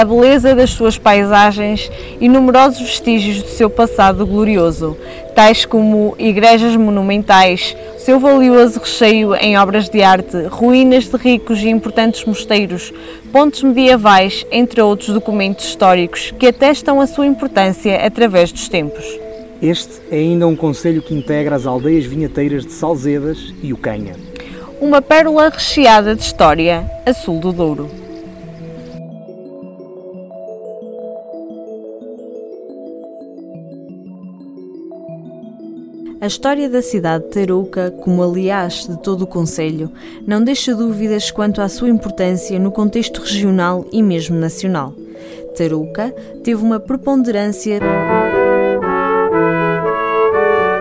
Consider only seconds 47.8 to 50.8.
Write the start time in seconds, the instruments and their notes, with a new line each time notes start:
47.80 tuba E3, trombone G3, horn E4, trumpet B4
48.06 tuba F#3, trombone A3
48.31 tuba G3, trombone B3
48.81 tuba F#3, trombone C#4, horn F#4, trumpet A4
49.05 horn A4
49.30 tuba E3, trombone E4, trumpet B4
49.57 horn G#4
49.81 tuba A3, horn A4, trumpet C#5
50.32 tuba G#3, trombone F#4, trumpet D5
50.58 tuba F#3